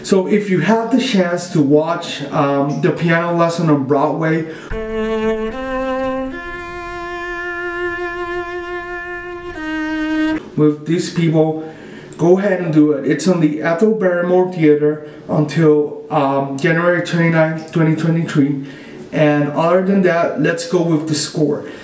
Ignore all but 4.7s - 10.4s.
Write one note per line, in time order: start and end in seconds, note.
4.71 5.52 A3
5.52 6.31 C4
6.31 9.54 F4
9.54 10.35 D#4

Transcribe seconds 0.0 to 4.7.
So if you have the chance to watch um, the piano lesson on Broadway